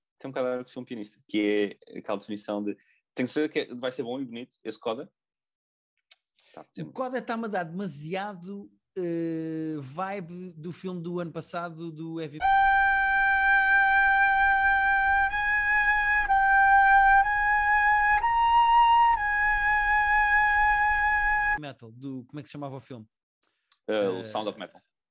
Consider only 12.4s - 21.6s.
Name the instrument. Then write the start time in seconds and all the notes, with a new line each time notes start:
flute
12.40 G5
15.29 G#5
16.27 G5
17.23 G#5
18.21 A#5
19.15 G#5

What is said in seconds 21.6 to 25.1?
Metal. Do, como é que se chamava o filme? uh, o Eh, Sound of Metal.